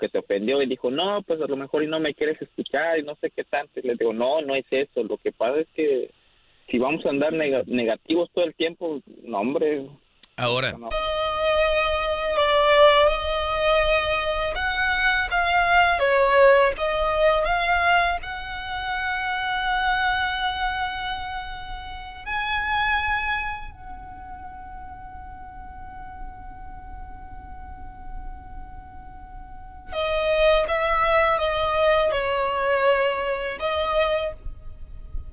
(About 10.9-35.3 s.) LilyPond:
\new Staff \with { instrumentName = "violin" } { \time 4/4 \tempo 4 = 82 dis''2 d''4 dis''4~ | dis''4 fis''4 f''4 cis''4 | dis''4 f''4 fis''2~ | fis''2.~ fis''8 gis''8~ |
gis''4. fis''2~ fis''8~ | fis''1~ | fis''2 dis''4 e''4 | dis''4 cis''2 dis''4 | }